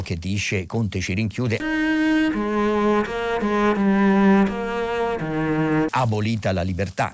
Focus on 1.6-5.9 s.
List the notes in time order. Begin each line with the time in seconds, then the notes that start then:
1.60 D#4
2.34 G#3
3.06 A#3
3.41 G#3
3.76 G3
4.48 A#3
5.20 D#3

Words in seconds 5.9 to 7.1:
abolita la libertà,